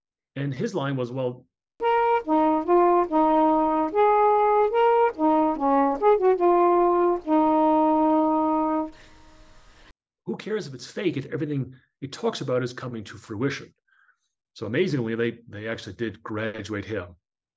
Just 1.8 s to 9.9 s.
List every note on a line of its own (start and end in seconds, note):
1.80 2.22 A#4
2.24 2.64 D#4
2.64 3.05 F4
3.07 3.91 D#4
3.92 4.69 G#4
4.69 5.11 A#4
5.15 5.56 D#4
5.56 5.97 C#4
6.00 6.17 G#4
6.17 6.35 F#4
6.35 7.19 F4
7.24 8.91 D#4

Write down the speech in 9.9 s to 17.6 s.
who cares if it's fake if everything it talks about is coming to fruition? So amazingly, they they actually did graduate him.